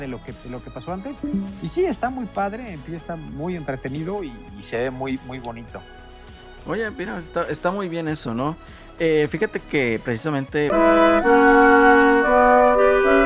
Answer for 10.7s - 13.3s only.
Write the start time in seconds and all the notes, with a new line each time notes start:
10.70 G#3 E4 B4 E5
11.20 A#3 C#4 F#4 F#5
12.22 B3 D5
12.75 G4 B4
13.04 C#4 E5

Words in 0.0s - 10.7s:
de lo que, de lo que pasó antes. Y sí, está muy padre, empieza muy entretenido y, y se ve muy, muy bonito. Oye, mira, está, está muy bien eso, ¿no? Eh, fíjate que precisamente,